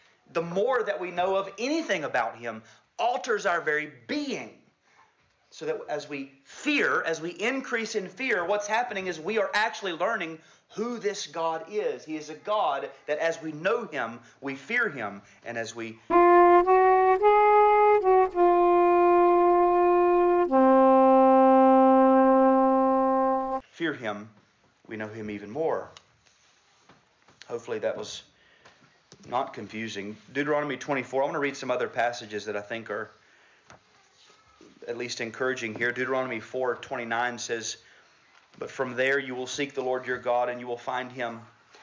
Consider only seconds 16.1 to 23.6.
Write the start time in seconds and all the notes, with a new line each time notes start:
16.10 F4
16.63 F#4
17.19 G#4
17.99 F#4
18.32 F4
20.46 C4